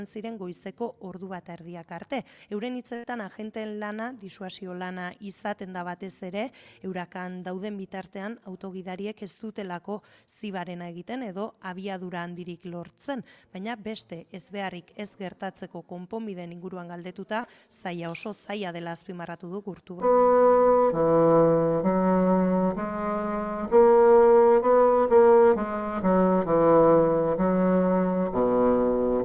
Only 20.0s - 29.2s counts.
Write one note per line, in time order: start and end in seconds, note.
20.00 20.92 B3
20.92 21.83 E3
21.83 22.75 F#3
22.75 23.68 G#3
23.70 24.61 A#3
24.61 25.07 B3
25.09 25.55 A#3
25.55 26.01 G#3
26.02 26.44 F#3
26.44 27.37 E3
27.37 28.30 F#3
28.32 29.24 B2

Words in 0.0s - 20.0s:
ziren goizeko ordu bat erdiak arte. Euren hitzetan agenten lana, disuasio lana izaten da batez ere, eurakan dauden bitartean autogidariek ez dutelako zibarena egiten edo abiaduran handirik lortzen, baina beste ez beharrik ez gertatzeko konponbideen inguruan galdetuta, zaia oso zaia dela azpimarratu du gurtu